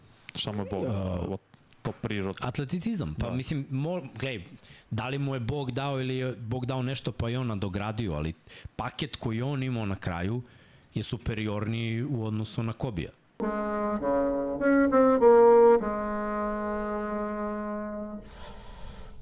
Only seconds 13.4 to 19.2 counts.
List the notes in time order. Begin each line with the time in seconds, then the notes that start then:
13.40 G#3
13.99 C#3
14.59 C#4
14.91 C4
15.19 A#3
15.80 G#3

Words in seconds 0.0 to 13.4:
Mu je Bog, Uh, to prirodno. Atleticizam, pa Da. da. mislim, mo, gledaj, da li mu je Bog dao ili je Bog dao nešto pa je on nadogradio, ali paket koji on imao na kraju je superiorniji u odnosu na Kobija.